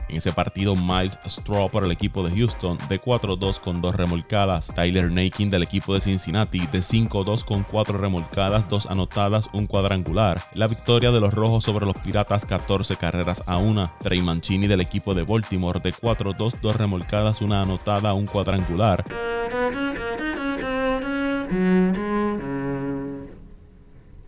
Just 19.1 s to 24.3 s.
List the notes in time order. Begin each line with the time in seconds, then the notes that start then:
19.10 A#3
19.50 B3
19.73 C#4
19.96 A#3
20.18 D#4
20.37 C#4
20.61 C4
21.02 C#4
21.50 F#3
21.95 G#3
22.38 C#3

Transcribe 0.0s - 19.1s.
En ese partido, Mike Straw por el equipo de Houston de 4-2 con 2 remolcadas. Tyler Nakin del equipo de Cincinnati de 5-2 con 4 remolcadas, 2 anotadas, un cuadrangular. La victoria de los Rojos sobre los Piratas 14 carreras a 1. Trey Mancini del equipo de Baltimore de 4-2, 2 remolcadas, una anotada, un cuadrangular.